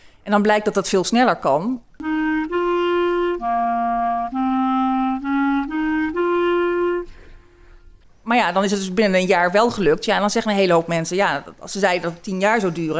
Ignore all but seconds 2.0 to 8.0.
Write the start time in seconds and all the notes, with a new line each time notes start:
2.00 D#4
2.49 F4
3.39 A#3
4.31 C4
5.20 C#4
5.67 D#4
6.13 F4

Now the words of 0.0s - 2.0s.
En dan blijkt dat dat veel sneller kan.